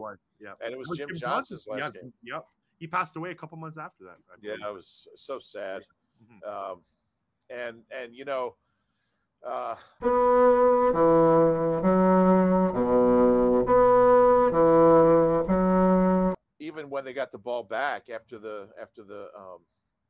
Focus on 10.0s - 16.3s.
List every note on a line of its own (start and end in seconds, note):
10.02 10.92 B3
10.92 11.81 E3
11.81 12.72 F#3
12.73 13.64 B2
13.66 14.51 B3
14.51 15.42 E3
15.48 16.35 F#3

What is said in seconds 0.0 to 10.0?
it was. Yeah, and it was, it was Jim, Jim, Johnson's last yeah, game. Yep, he passed away a couple months after that. Yeah, that was so sad. Mm-hmm. Um, and and you know, uh,